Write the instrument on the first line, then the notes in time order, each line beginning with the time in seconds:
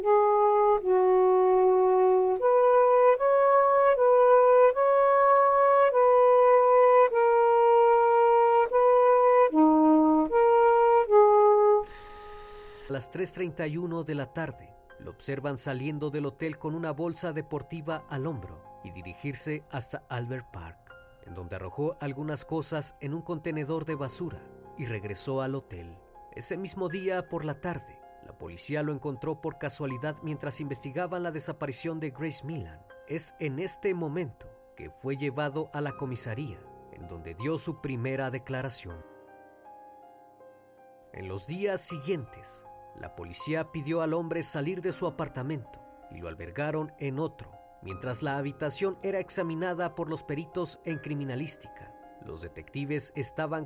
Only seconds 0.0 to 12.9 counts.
saxophone
0.00 G#4
0.80 F#4
2.39 B4
3.17 C#5
3.95 B4
4.73 C#5
5.91 B4
7.10 A#4
8.70 B4
9.49 D#4
10.29 A#4
11.06 G#4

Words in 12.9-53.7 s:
las 3.31 de la tarde, lo observan saliendo del hotel con una bolsa deportiva al hombro y dirigirse hasta Albert Park, en donde arrojó algunas cosas en un contenedor de basura y regresó al hotel. Ese mismo día por la tarde, la policía lo encontró por casualidad mientras investigaban la desaparición de Grace Milan es en este momento que fue llevado a la comisaría, en donde dio su primera declaración. En los días siguientes, la policía pidió al hombre salir de su apartamento y lo albergaron en otro, mientras la habitación era examinada por los peritos en criminalística. Los detectives estaban